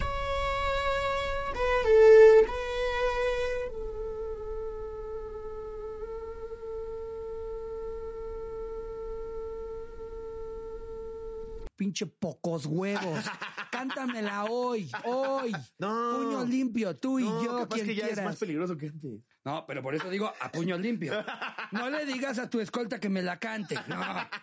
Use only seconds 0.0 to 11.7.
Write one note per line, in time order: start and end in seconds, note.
0.00 1.53 C#5
1.54 1.84 B4
1.84 2.45 A4
2.47 3.68 B4
3.68 11.64 A4